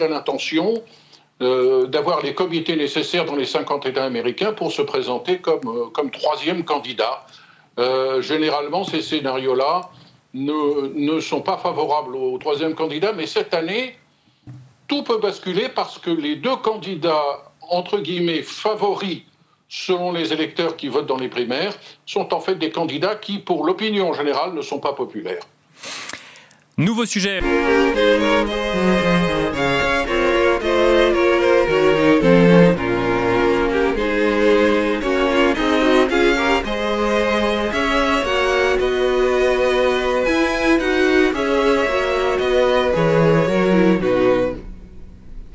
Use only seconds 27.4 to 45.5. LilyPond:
<<
  \new Staff \with { instrumentName = "violin" } { \time 4/4 \tempo 4 = 112 ais'4 c''8 cis''8 dis''2 | f''4 cis''4 dis''4 cis''8 c''8 | cis''4 c''4 ais'2~ | ais'16 c''2 cis''4 dis''8.~ |
dis''16 f''4 dis''2 e''8.~ | e''16 fis''4 dis''2~ dis''8. | gis''4 fis''4 e''2 | dis''4 cis''2 b'4 | }
  \new Staff \with { instrumentName = "violin" } { \time 4/4 f'8 g'8 gis'8 ais'8 c''2 | cis''4 f'4 c''4 ais'4~ | ais'4 a'4 f'4.~ f'16 g'16~ | g'16 gis'2 fis'8 f'8 dis'8.~ |
dis'16 gis'8 ais'8 c''2 cis''8.~ | cis''4~ cis''16 b'2~ b'8.~ | b'2 cis''2 | b'2 ais'4 fis'4 | }
  \new Staff \with { instrumentName = "viola" } { \time 4/4 cis'4 dis'4 gis'2~ | gis'4 ais'4 f'2 | fis'8 dis'8 c'8 cis'16 dis'16 cis'2~ | cis'16 dis'2 cis'4 gis'8 fis'16~ |
fis'16 f'8 g'8 gis'2~ gis'8.~ | gis'16 fis'2.~ fis'8. | e'4 fis'4 gis'4 fis'4~ | fis'4 gis'4 fis'8 e'8 dis'4 | }
  \new Staff \with { instrumentName = "cello" } { \time 4/4 ais4 gis4. fis8 f8 dis8 | cis8 cis'8 c'8 ais8 a4 ais4 | dis4 f4 ais,4~ ais,16 ais8.~ | ais16 gis2 ais4 c'8.~ |
c'16 cis'4 gis2 cis'8.~ | cis'16 ais4 b2~ b8. | e'4 dis'4 cis'4 ais4 | b4 e4 fis4 b,4 | }
>>